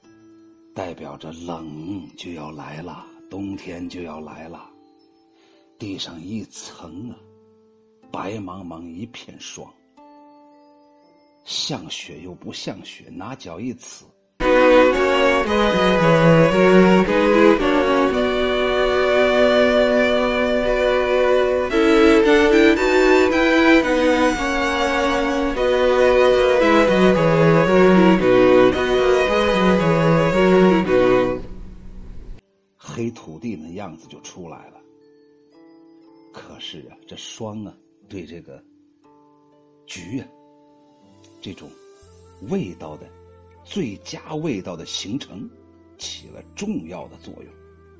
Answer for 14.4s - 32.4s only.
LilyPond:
<<
  \new Staff \with { instrumentName = "violin" } { \time 4/4 \tempo 4 = 113 b'4 cis''4 dis''4 cis''4~ | cis''4 b'4 cis''4 d''4~ | d''1~ | d''4.~ d''16 e''4 fis''8 g''8 a''16~ |
a''8. g''4 fis''2~ fis''16~ | fis''4 dis''2 e''8 dis''8 | cis''2 b'4 dis''4~ | dis''4 cis''2 b'4 | }
  \new Staff \with { instrumentName = "violin" } { \time 4/4 fis'2 b'2 | ais'4 gis'4 fis'2~ | fis'2.~ fis'8. b'16~ | b'4.~ b'16 a'2 b'16~ |
b'2~ b'8. cis''4~ cis''16~ | cis''4 b'2.~ | b'4 ais'4 fis'4 b'4~ | b'2 ais'4 fis'4 | }
  \new Staff \with { instrumentName = "viola" } { \time 4/4 dis'4 cis'4 gis'2 | fis'4 dis'8 e'8 d'8 cis'8 b4~ | b2.~ b8. fis'16~ | fis'4.~ fis'16 e'4 d'8 e'8 fis'16~ |
fis'8. e'4 dis'4 cis'4~ cis'16~ | cis'4 fis'2 e'8 fis'8 | gis'4 fis'8 e'8 dis'4 fis'4 | gis'2 fis'8. e'16 dis'4 | }
  \new Staff \with { instrumentName = "cello" } { \time 4/4 b4 ais4 gis8 fis8 e4 | fis4 gis4 ais4 b4~ | b1~ | b4.~ b16 cis'4 d'4 dis'16~ |
dis'8. e'4 b4 ais4~ ais16~ | ais4 b4. ais8 gis8 fis8 | e4 fis4 b,4 b8 ais8 | gis8 fis8 e4 fis4 b,4 | }
>>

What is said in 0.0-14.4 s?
代表着冷就要来了，冬天就要来了。地上一层啊，白茫茫一片霜，像雪又不像雪，拿脚一呲，